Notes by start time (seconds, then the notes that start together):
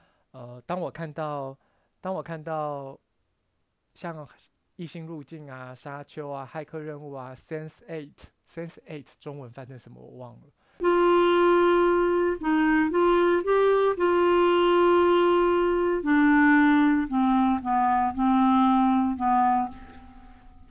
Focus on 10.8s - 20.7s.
10.80 F4
12.40 D#4
12.90 F4
13.43 G4
13.96 F4
16.03 D4
17.08 C4
17.62 B3
18.14 C4
19.16 B3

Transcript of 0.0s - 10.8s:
呃，当我看到，当我看到像。异星入境啊，沙丘啊，骇客任务啊，Sense Eight，Sense Eight 中文翻成什么我忘了。